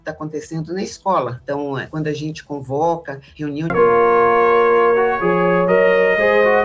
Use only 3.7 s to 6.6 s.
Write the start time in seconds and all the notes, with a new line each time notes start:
3.70 A#3 F4 A#4 C#5
4.96 F#4
5.20 F3 G#4 C#5
5.67 F#3 A#4 D#5
6.16 G#3 G#4 C5
6.44 F#4